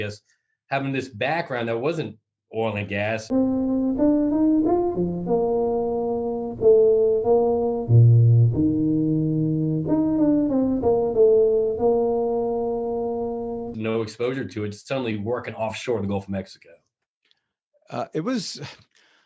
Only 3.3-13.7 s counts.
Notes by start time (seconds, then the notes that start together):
3.30 C4
3.98 D4
4.31 D#4
4.66 F4
4.95 F3
5.26 A#3
6.61 A3
7.23 A#3
7.87 A#2
8.54 D#3
9.88 D#4
10.18 D4
10.49 C4
10.82 A#3
11.14 A3
11.78 A#3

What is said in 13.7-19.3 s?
no exposure to it suddenly working offshore in the Gulf of Mexico? Uh, it was,